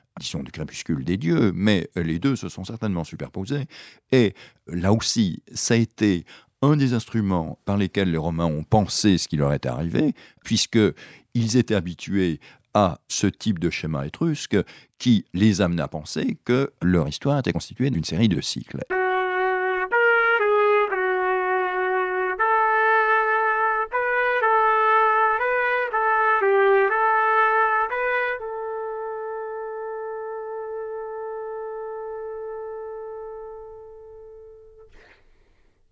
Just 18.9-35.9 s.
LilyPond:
\new Staff \with { instrumentName = "trumpet" } { \time 4/4 \tempo 4 = 120 fis'2 ais'4 gis'4 | fis'2. a'4~ | a'2 b'4 a'4~ | a'4 b'4 a'4 g'4 |
a'2 b'4 a'4~ | a'1~ | a'1~ | a'1 | }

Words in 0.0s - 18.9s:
disons, du crépuscule des dieux, mais les deux se sont certainement superposés. Et là aussi, ça a été un des instruments par lesquels les Romains ont pensé ce qui leur était arrivé, puisque ils étaient habitués à ce type de schéma étrusque qui les amenait à penser que leur histoire était constituée d'une série de cycles.